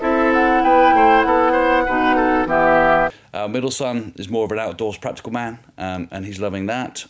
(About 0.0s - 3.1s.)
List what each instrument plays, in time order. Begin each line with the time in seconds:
0.00 bassoon C4, clarinet E4, oboe A4, flute E5
0.32 flute F#5
0.62 bassoon B3, oboe B4, flute G5
0.93 bassoon A3, oboe C5
1.22 bassoon B3, oboe A4, flute F#5
1.51 oboe C5
1.86 bassoon B2, clarinet D#4, oboe B4
2.16 oboe A4
2.45 bassoon E3, clarinet B3, oboe G4, flute E5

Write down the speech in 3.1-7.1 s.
Our middle son is more of an outdoors practical man, um, and he's loving that.